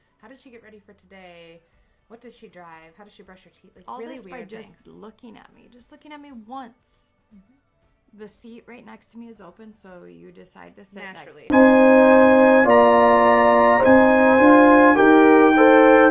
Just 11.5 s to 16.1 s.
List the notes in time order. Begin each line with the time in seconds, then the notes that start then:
11.50 C4 D#4 C5 G#5
12.64 A#3 F4 D5 A#5
13.79 D#4 C5 G#5
13.85 C4
14.38 D4 F4
14.95 D#4 G4 A#4 G5
15.56 A4 C5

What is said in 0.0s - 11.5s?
How did she get ready for today? What does she drive? How does she brush her teeth? Like all really this weird by just things. looking at me just looking at me once Mm-hmm. the seat right next to me is open so you decide to sit naturally, next